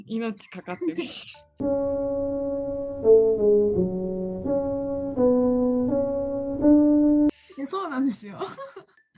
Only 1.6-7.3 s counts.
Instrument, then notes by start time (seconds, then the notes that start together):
tuba
1.60 C#4
3.03 A3
3.37 G#3
3.75 F#3
4.44 C#4
5.16 B3
5.88 C#4
6.61 D4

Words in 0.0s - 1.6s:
命かかってるし。